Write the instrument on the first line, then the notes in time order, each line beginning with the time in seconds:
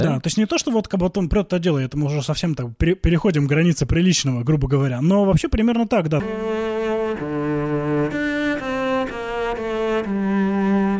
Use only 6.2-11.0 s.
cello
6.20 A3
7.19 D3
8.11 D4
8.59 C4
9.09 A#3
9.56 A3
10.04 G3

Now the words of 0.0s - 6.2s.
Да, то есть не то, что вот как бы он прет то дело, это мы уже совсем так пере- переходим границы приличного, грубо говоря. Но вообще примерно так, да.